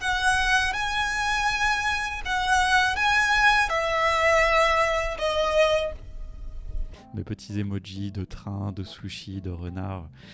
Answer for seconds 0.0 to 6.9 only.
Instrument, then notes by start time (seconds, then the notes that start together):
violin
0.00 F#5
0.73 G#5
2.25 F#5
2.96 G#5
3.69 E5
5.18 D#5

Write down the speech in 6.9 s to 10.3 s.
mes petits emojis de train, de sushi, de renard.